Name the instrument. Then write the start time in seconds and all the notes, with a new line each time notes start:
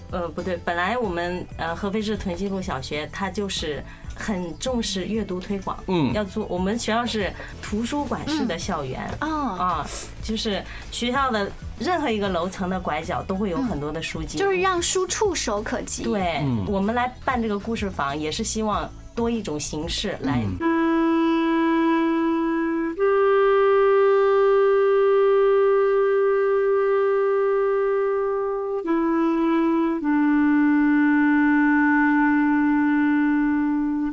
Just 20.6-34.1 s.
clarinet
20.60 E4
22.96 G4
28.84 E4
30.00 D4